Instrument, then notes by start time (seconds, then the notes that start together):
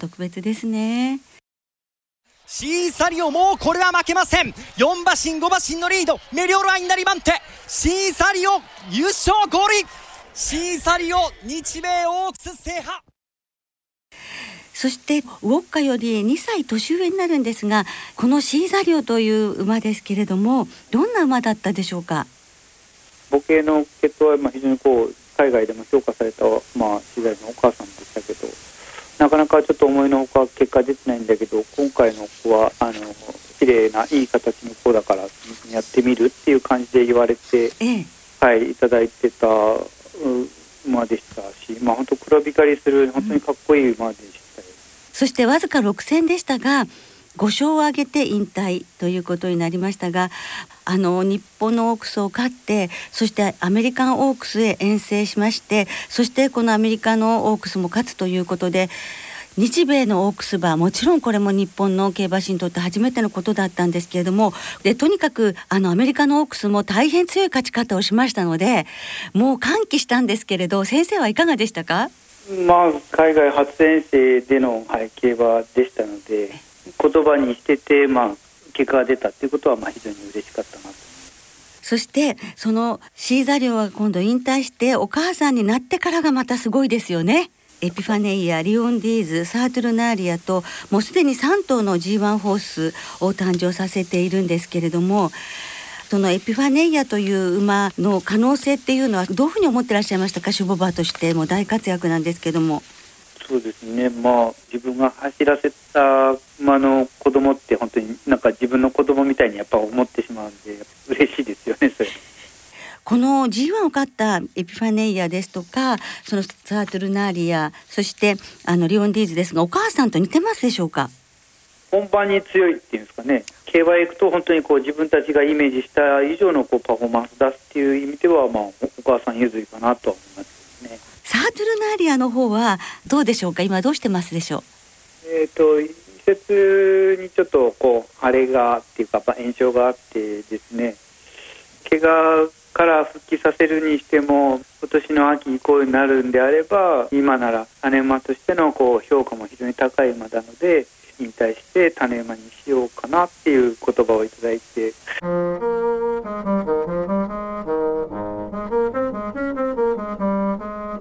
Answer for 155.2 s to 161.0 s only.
bassoon
155.22 F3
155.59 A#3
156.23 G#3
156.43 G3
156.65 D#3
156.86 F3
157.06 G3
157.27 G#3
157.64 D#3
158.10 G#2
158.51 G#3
158.69 A#3
158.93 C4
159.12 G#3
159.34 C#4
159.55 C4
159.75 A#3
159.96 G#3
160.18 G3
160.57 G#3